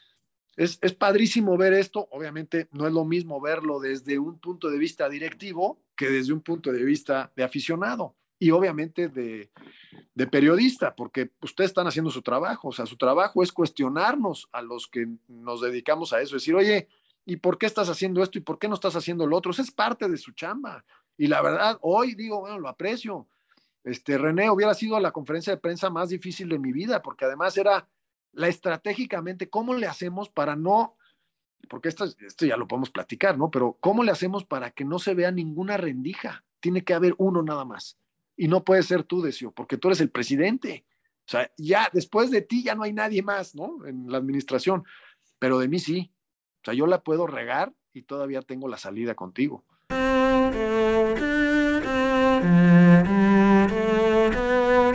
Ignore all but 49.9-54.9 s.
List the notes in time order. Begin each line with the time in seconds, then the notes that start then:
49.90 C4
50.53 A3
51.19 D4
51.83 C4
52.42 F3
53.06 G3
53.69 A3
54.34 B3